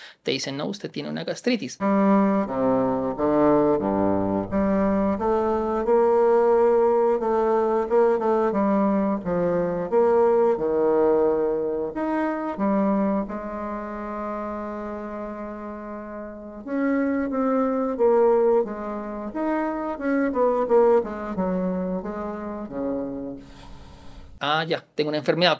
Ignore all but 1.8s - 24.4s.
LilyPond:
\new Staff \with { instrumentName = "bassoon" } { \time 4/4 \tempo 4 = 89 g4 c4 d4 g,4 | g4 a4 ais2 | a4 ais8 a8 g4 f4 | ais4 dis2 dis'4 |
g4 gis2.~ | gis2 cis'4 c'4 | ais4 gis4 dis'4 cis'8 b8 | ais8 gis8 fis4 gis4 cis4 | }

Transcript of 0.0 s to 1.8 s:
te dicen, no, usted tiene una gastritis.